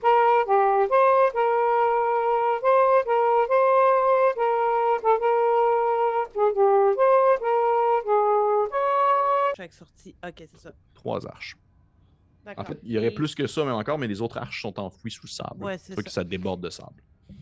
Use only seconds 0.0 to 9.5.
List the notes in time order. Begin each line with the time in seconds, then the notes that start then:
0.02 A#4
0.45 G4
0.89 C5
1.33 A#4
2.61 C5
3.05 A#4
3.48 C5
4.35 A#4
5.02 A4
5.18 A#4
6.34 G#4
6.52 G4
6.95 C5
7.40 A#4
8.03 G#4
8.70 C#5